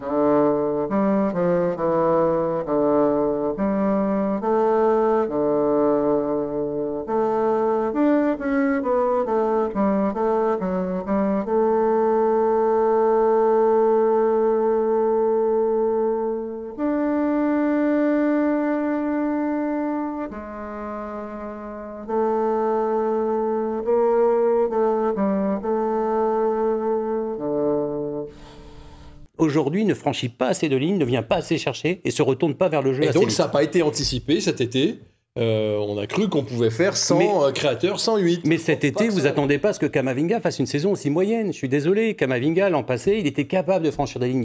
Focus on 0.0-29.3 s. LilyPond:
\new Staff \with { instrumentName = "bassoon" } { \time 4/4 \tempo 4 = 68 d4 g8 f8 e4 d4 | g4 a4 d2 | a4 d'8 cis'8 b8 a8 g8 a8 | fis8 g8 a2.~ |
a2. d'4~ | d'2. gis4~ | gis4 a2 ais4 | a8 g8 a2 d4 | }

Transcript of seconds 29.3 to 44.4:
aujourd'hui ne franchit pas assez de lignes, ne vient pas assez chercher et se retourne pas vers le jeu. Et assez donc vite. ça n'a pas été anticipé cet été. Euh, on a cru qu'on pouvait faire 100 Mais- euh, créateurs, 108. Mais cet été, vous attendez pas à ce que Kamavinga fasse une saison aussi moyenne. Je suis désolé, Kamavinga l'an passé, il était capable de franchir des lignes.